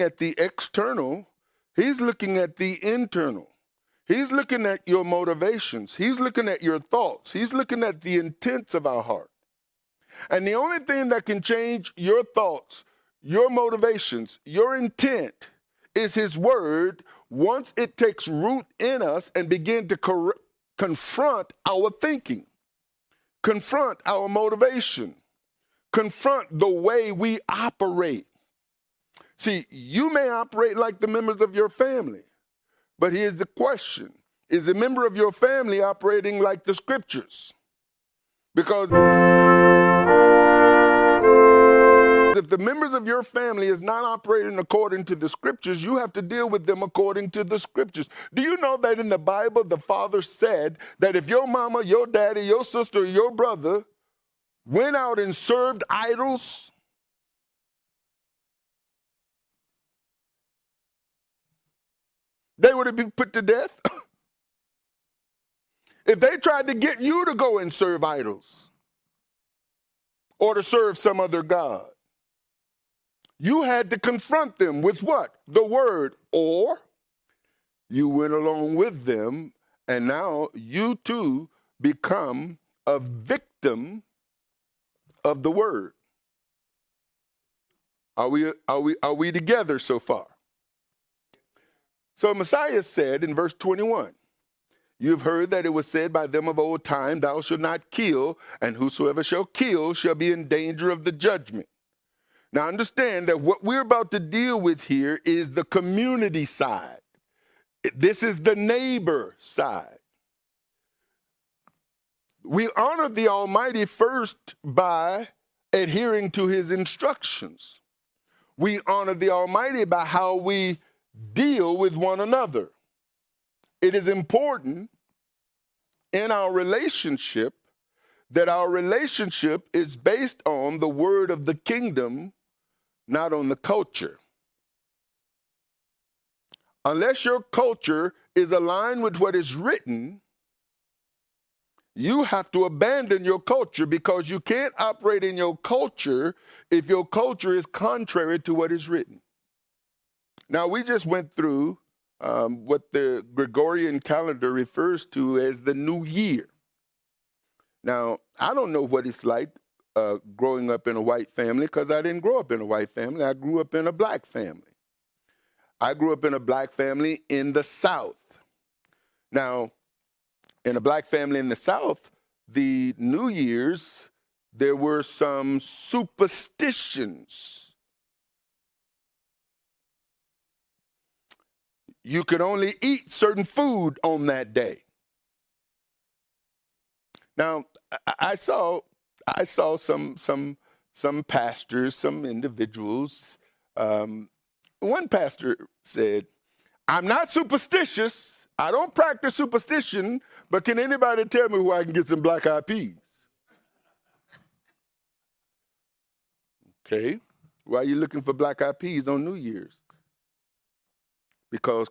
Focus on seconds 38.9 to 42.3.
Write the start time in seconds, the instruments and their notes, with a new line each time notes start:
38.90 tuba F3, trombone C4, horn F4, trumpet A4
40.04 tuba A#3, trombone D4, trumpet A#4
41.19 tuba A3, trombone C4, trumpet C5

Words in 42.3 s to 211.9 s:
if the members of your family is not operating according to the scriptures, you have to deal with them according to the scriptures. Do you know that in the Bible, the Father said that if your mama, your daddy, your sister, your brother went out and served idols, they would have been put to death. if they tried to get you to go and serve idols or to serve some other God, you had to confront them with what? The word. Or you went along with them, and now you too become a victim of the word. Are we, are we, are we together so far? So Messiah said in verse 21 You've heard that it was said by them of old time, Thou shalt not kill, and whosoever shall kill shall be in danger of the judgment. Now understand that what we're about to deal with here is the community side. This is the neighbor side. We honor the Almighty first by adhering to his instructions. We honor the Almighty by how we deal with one another. It is important in our relationship that our relationship is based on the word of the kingdom, not on the culture. Unless your culture is aligned with what is written, you have to abandon your culture because you can't operate in your culture if your culture is contrary to what is written. Now, we just went through um, what the Gregorian calendar refers to as the new year. Now, I don't know what it's like uh, growing up in a white family because I didn't grow up in a white family. I grew up in a black family. I grew up in a black family in the South. Now, in a black family in the South, the New Year's, there were some superstitions. You could only eat certain food on that day. Now, I saw, I saw some, some, some pastors, some individuals. Um, one pastor said, I'm not superstitious. I don't practice superstition, but can anybody tell me where I can get some black eyed peas? Okay. Why are you looking for black eyed peas on New Year's? Because